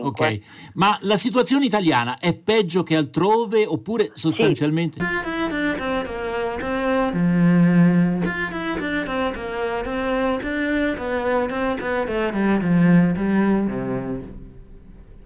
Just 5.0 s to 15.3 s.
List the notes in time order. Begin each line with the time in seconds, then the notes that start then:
5.00 F4
5.24 E4
5.50 D4
5.78 C4
6.05 A#3
6.60 C4
7.12 F3
8.25 F4
8.51 E4
8.80 D4
9.06 C4
9.35 A#3
9.85 C4
10.42 D4
10.97 B3
11.50 C4
11.80 B3
12.07 A3
12.33 G3
12.60 F3
13.16 G3
13.67 C3